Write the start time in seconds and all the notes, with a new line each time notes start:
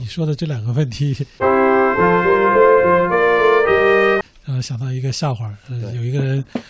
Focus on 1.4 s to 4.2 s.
1.40 C4 E4 G4 C5
1.94 F3 F4 A4
2.23 G3 A#4
2.52 A3 C5
2.82 F3
3.09 A#3 A#4 D5
3.38 A3
3.64 G3 G4 D#5